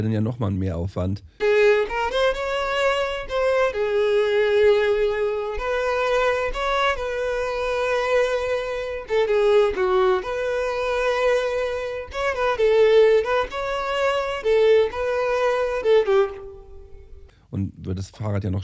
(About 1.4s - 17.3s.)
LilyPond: \new Staff \with { instrumentName = "violin" } { \time 4/4 \tempo 4 = 129 gis'4 ais'8 c''8 cis''2 | c''4 gis'2.~ | gis'4 b'2 cis''4 | b'1~ |
b'8 a'8 gis'4 fis'4 b'4~ | b'2. cis''8 b'8 | a'4. b'8 cis''2 | a'4 b'2 a'8 g'8 | }